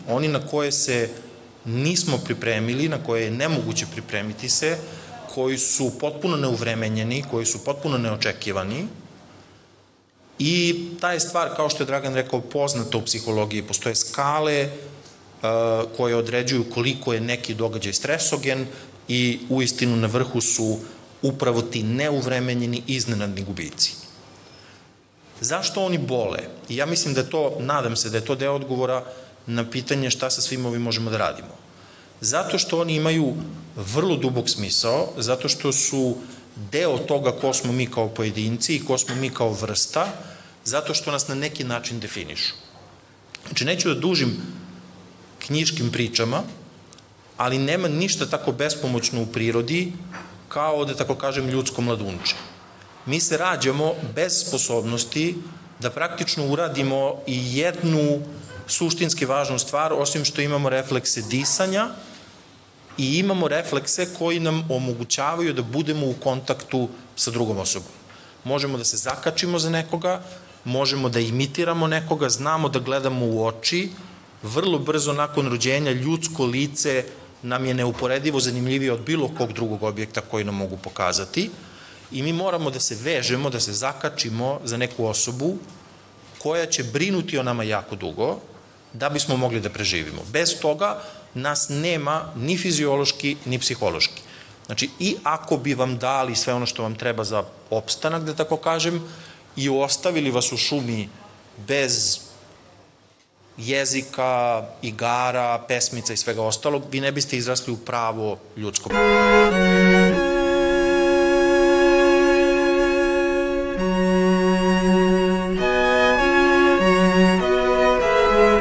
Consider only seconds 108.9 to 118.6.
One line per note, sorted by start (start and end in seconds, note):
108.90 109.50 G#3
108.90 109.54 G#4
108.90 109.49 B4
108.90 109.51 F5
109.49 110.10 F#3
109.49 110.13 A#4
109.49 115.55 C#5
109.49 110.11 F#5
110.13 113.76 C#4
110.13 113.76 F4
110.13 113.76 G#5
113.76 115.58 F#3
113.76 116.19 F#4
113.76 115.60 A#5
115.58 116.19 B3
115.58 116.17 D#5
115.58 116.80 G#5
116.17 116.79 C#4
116.17 116.80 F4
116.17 117.38 C#5
116.79 117.39 F#3
116.79 118.00 F#4
116.79 117.39 A#5
117.39 118.00 B3
117.39 118.60 B4
117.39 118.00 D#5
118.00 118.29 A#3
118.00 118.60 G#4
118.00 118.60 E5
118.29 118.59 G#3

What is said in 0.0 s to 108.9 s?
oni na koje se nismo pripremili, na koje je nemoguće pripremiti se, koji su potpuno neuvremenjeni, koji su potpuno neočekivani i ta je stvar, kao što je Dragan rekao, poznata u psihologiji. Postoje skale koje određuju koliko je neki događaj stresogen i u istinu na vrhu su upravo ti neuvremenjeni iznenadni gubici. Zašto oni bole? I ja mislim da to, nadam se da je to deo odgovora na pitanje šta sa svim ovim možemo da radimo. Zato što oni imaju vrlo dubog smisao, zato što su deo toga ko smo mi kao pojedinci i ko smo mi kao vrsta, zato što nas na neki način definišu. Znači, neću da dužim knjiškim pričama, ali nema ništa tako bespomoćno u prirodi kao da, tako kažem, ljudsko mladunče. Mi se rađamo bez sposobnosti da praktično uradimo i jednu suštinski važnu stvar, osim što imamo reflekse disanja i imamo reflekse koji nam omogućavaju da budemo u kontaktu sa drugom osobom. Možemo da se zakačimo za nekoga, možemo da imitiramo nekoga, znamo da gledamo u oči, vrlo brzo nakon rođenja ljudsko lice nam je neuporedivo zanimljivije od bilo kog drugog objekta koji nam mogu pokazati i mi moramo da se vežemo, da se zakačimo za neku osobu koja će brinuti o nama jako dugo, da bismo mogli da preživimo. Bez toga nas nema ni fiziološki, ni psihološki. Znači, i ako bi vam dali sve ono što vam treba za opstanak, da tako kažem, i ostavili vas u šumi bez jezika, igara, pesmica i svega ostalog, vi ne biste izrasli u pravo ljudsko